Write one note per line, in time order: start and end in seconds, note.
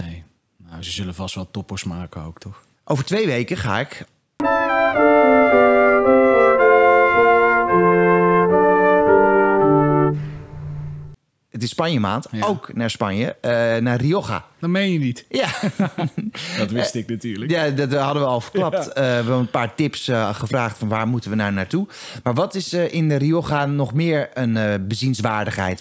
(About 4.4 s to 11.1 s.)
4.40 4.95 C#4
4.40 4.95 E4
4.40 4.94 E5
4.40 4.68 A5
4.68 4.94 G5
4.94 5.21 D4
4.94 5.49 A4
4.94 6.03 D5
4.94 6.03 F5
5.21 5.48 C4
5.49 6.05 B3
5.49 6.57 G4
6.03 6.32 C4
6.03 7.12 C5
6.03 6.58 E5
6.32 6.58 A#3
6.57 7.13 A3
6.57 8.48 F4
6.57 7.67 F5
7.14 7.69 A#3
7.14 7.68 A#4
7.67 8.49 F3
7.67 9.31 A4
7.67 8.48 C5
8.49 9.04 F#3
8.49 10.13 D4
8.49 9.05 D5
9.06 9.60 G3
9.06 9.60 A#4
9.31 9.86 G4
9.60 10.15 D3
9.60 10.14 A4
9.87 10.14 F#4